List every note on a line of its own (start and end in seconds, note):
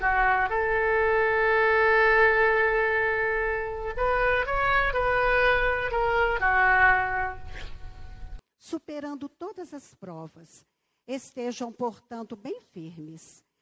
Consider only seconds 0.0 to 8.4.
0.00 0.49 F#4
0.49 3.93 A4
3.96 4.46 B4
4.46 4.93 C#5
4.93 5.91 B4
5.91 6.40 A#4
6.40 7.38 F#4